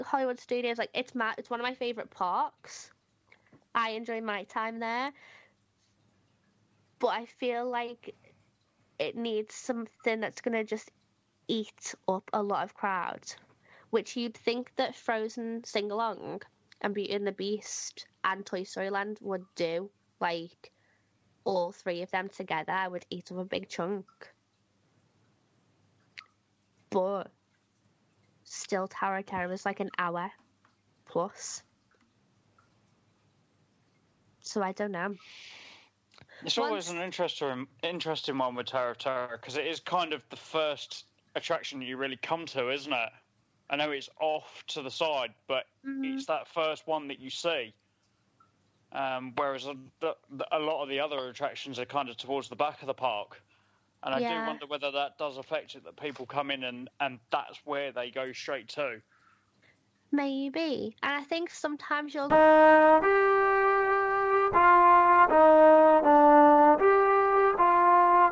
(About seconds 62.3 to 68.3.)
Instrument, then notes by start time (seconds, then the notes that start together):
trombone
62.30 D#4
63.02 G4
64.54 F4
65.29 D#4
66.03 D4
66.79 G4
67.58 F4